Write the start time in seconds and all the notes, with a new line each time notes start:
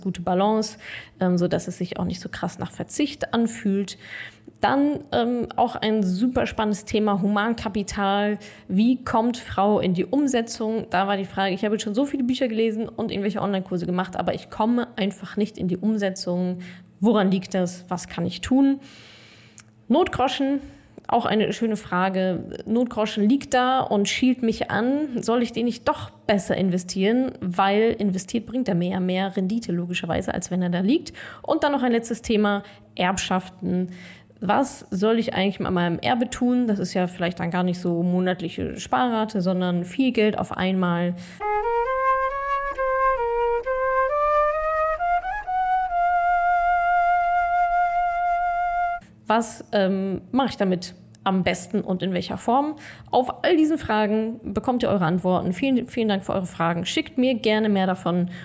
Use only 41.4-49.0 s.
41.40 G#4
41.62 A#4
41.85 C5
42.29 C#5
42.77 C5
43.16 A#4
43.65 C5
44.08 D5
44.52 D#5
44.98 F5
45.21 F#5
45.30 G#5
45.44 F#5
45.88 F5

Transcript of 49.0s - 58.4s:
Was ähm, mache ich damit? Am besten und in welcher Form? Auf all diesen Fragen bekommt ihr eure Antworten. Vielen, vielen Dank für eure Fragen. Schickt mir gerne mehr davon.